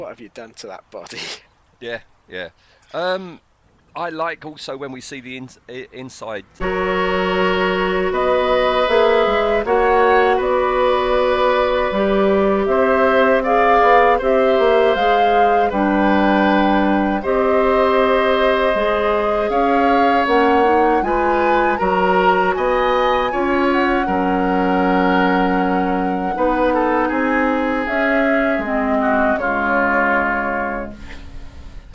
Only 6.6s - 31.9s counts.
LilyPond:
<<
  \new Staff \with { instrumentName = "flute" } { \time 4/4 \tempo 4 = 79 cis''2 dis''4 e''4 | fis''4 d''2. | e''4 f''4 e''4 f''4 | g''2 dis''2~ |
dis''4 f''4 fis''4 gis''4 | ais''4 gis''4. fis''4.~ | fis''2. gis''4 | e''4 dis''4 cis''2 | }
  \new Staff \with { instrumentName = "oboe" } { \time 4/4 ais'2 b'2 | cis''4 b'2. | c''4 d''4 c''2 | b'2 c''2~ |
c''4 cis''2 b'4 | ais'4 dis''4 cis''4 ais'4~ | ais'2 b'8 a'8 gis'4~ | gis'4. fis'8 f'2 | }
  \new Staff \with { instrumentName = "clarinet" } { \time 4/4 fis'2. gis'4 | fis'2. g'4~ | g'4 gis'4 g'4 gis'4 | d'2 g'2 |
gis'2 cis'8 dis'8 f'4 | fis'2 f'4 cis'4~ | cis'2 dis'2 | cis'4 c'4 gis2 | }
  \new Staff \with { instrumentName = "bassoon" } { \time 4/4 fis2 b4 ais8 gis8 | ais4 b2 g4 | c'4. b8 c'8 ais8 gis4 | g2 c'2 |
gis4 cis'4 ais4 gis4 | fis4 b4 cis'4 fis4~ | fis2 b4 c'4 | cis'4 gis4 cis2 | }
>>